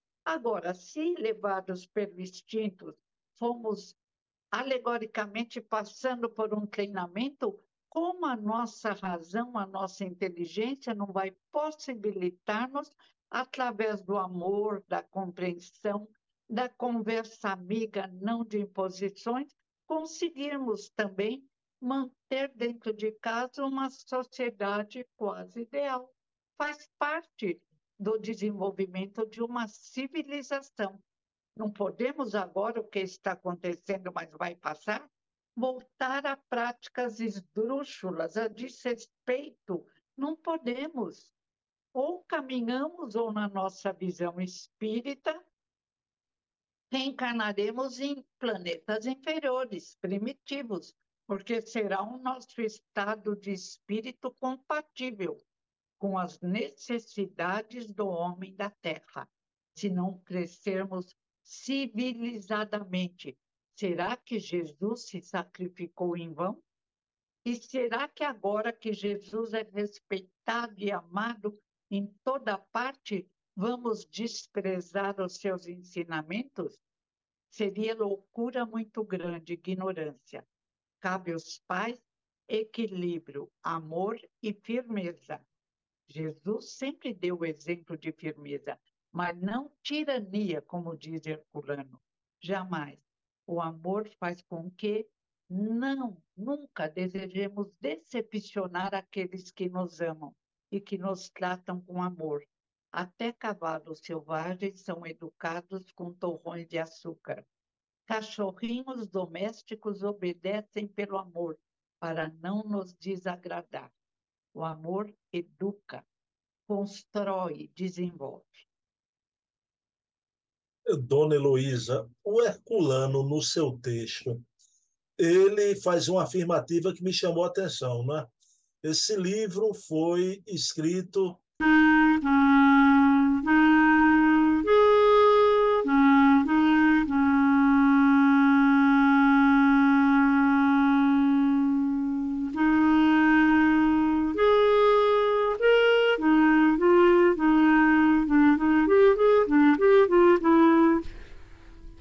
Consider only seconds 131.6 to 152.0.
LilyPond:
\new Staff \with { instrumentName = "clarinet" } { \time 4/4 \tempo 4 = 99 dis'4 cis'2 dis'4~ | dis'4 gis'2 cis'4 | dis'4 cis'2.~ | cis'1~ |
cis'2 dis'2~ | dis'4 gis'2 ais'4 | dis'4 f'4 dis'4. d'8 | dis'8 g'8 gis'8 d'8 g'8 f'8 e'4 | }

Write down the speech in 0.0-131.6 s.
Agora, se levados pelo instinto, fomos alegoricamente passando por um treinamento, como a nossa razão, a nossa inteligência não vai possibilitar-nos, através do amor, da compreensão, da conversa amiga, não de imposições, conseguirmos também manter dentro de casa uma sociedade quase ideal. Faz parte do desenvolvimento de uma civilização. Não podemos agora, o que está acontecendo, mas vai passar, voltar a práticas esdrúxulas, a desrespeito. Não podemos. Ou caminhamos, ou na nossa visão espírita, reencarnaremos em planetas inferiores, primitivos, porque será o nosso estado de espírito compatível com as necessidades do homem da Terra. Se não crescermos civilizadamente. Será que Jesus se sacrificou em vão? E será que agora que Jesus é respeitado e amado em toda parte, vamos desprezar os seus ensinamentos? Seria loucura muito grande, ignorância. Cabe aos pais equilíbrio, amor e firmeza. Jesus sempre deu o exemplo de firmeza mas não tirania, como diz Herculano. Jamais. O amor faz com que não, nunca desejemos decepcionar aqueles que nos amam e que nos tratam com amor. Até cavalos selvagens são educados com torrões de açúcar. Cachorrinhos domésticos obedecem pelo amor, para não nos desagradar. O amor educa, constrói, desenvolve. Dona Heloísa, o Herculano, no seu texto, ele faz uma afirmativa que me chamou a atenção. Né? Esse livro foi escrito